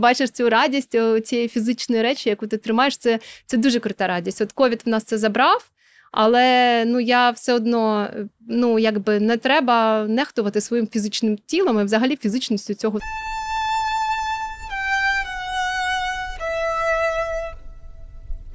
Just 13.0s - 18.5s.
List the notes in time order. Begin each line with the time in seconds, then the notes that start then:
13.00 A5
14.69 G5
15.24 F#5
16.39 E5